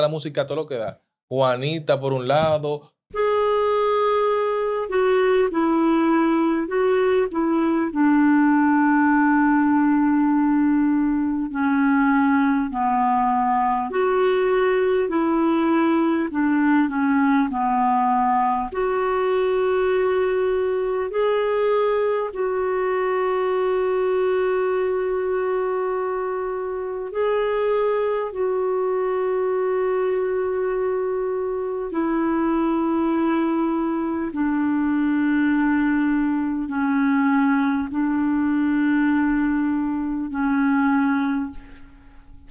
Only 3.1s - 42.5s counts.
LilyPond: \new Staff \with { instrumentName = "clarinet" } { \time 4/4 \tempo 4 = 50 gis'4. fis'8 e'4 fis'8 e'8 | d'2. cis'4 | b4 fis'4 e'4 d'8 cis'8 | b4 fis'2 gis'4 |
fis'1 | gis'4 fis'2. | e'2 d'2 | cis'4 d'2 cis'4 | }